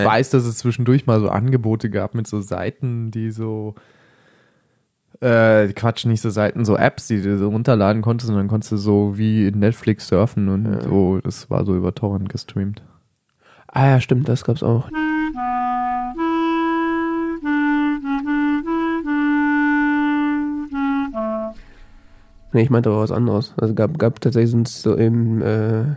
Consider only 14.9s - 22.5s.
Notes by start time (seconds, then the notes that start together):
14.90 D#4
15.33 B3
16.14 E4
17.41 D4
18.00 C#4
18.22 D4
18.62 E4
19.02 D4
20.69 C#4
21.11 A3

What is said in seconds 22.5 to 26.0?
Nee, ich meinte aber was anderes. Also gab, gab tatsächlich so im, äh,